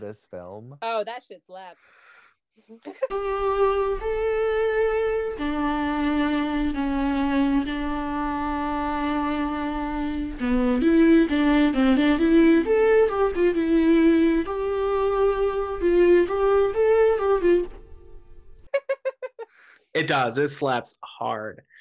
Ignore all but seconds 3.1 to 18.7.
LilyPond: \new Staff \with { instrumentName = "viola" } { \time 4/4 \tempo 4 = 132 g'2 a'2~ | a'4 d'2. | cis'2 d'2~ | d'1 |
b4 e'4 d'4 c'8 d'8 | e'4 a'4 g'8 f'8 e'4~ | e'4 g'2. | f'4 g'4 a'4 g'8 f'8 | }